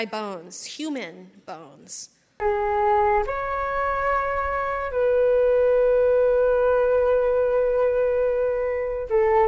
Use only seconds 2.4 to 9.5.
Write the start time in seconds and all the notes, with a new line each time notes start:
2.40 G#4
3.26 C#5
4.91 B4
9.09 A4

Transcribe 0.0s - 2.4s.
bones, human bones,